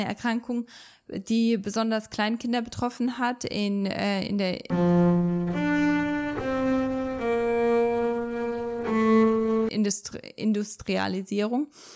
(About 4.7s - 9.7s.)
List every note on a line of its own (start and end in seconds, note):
4.70 5.53 F3
5.53 6.37 D4
6.38 7.19 C4
7.19 8.86 A#3
8.87 9.69 A3